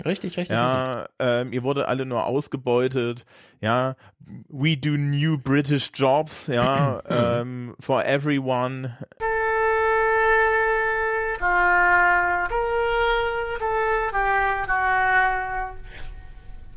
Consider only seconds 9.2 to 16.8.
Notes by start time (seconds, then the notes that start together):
9.20 A4
11.40 F4
12.50 A#4
13.59 A4
14.12 G4
14.67 F#4